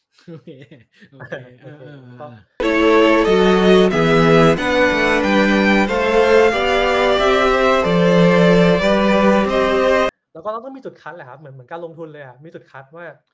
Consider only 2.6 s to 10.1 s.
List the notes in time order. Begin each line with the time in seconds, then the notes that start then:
2.60 A3 E4 A4 C#5
3.24 F#3 F#4 D#5
3.90 E3 B3 G#4 E5
4.57 B3 D4 B4 F#5
4.92 A3
5.22 G3 G5
5.86 A3 A4 C5 F5
6.51 B3 G4 D5
7.18 C4 E5
7.51 C5
7.82 F3 A4 D5
8.80 G3 G4 B4
9.44 C4 C5 D#5